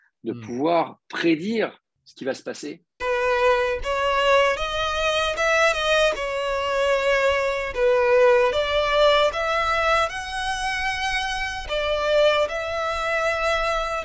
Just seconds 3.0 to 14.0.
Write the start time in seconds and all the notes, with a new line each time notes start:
3.00 B4
3.83 C#5
4.56 D#5
5.36 E5
5.73 D#5
6.15 C#5
7.74 B4
8.52 D5
9.33 E5
10.09 F#5
11.68 D5
12.48 E5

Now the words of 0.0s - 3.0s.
de hmm. pouvoir prédire ce qui va se passer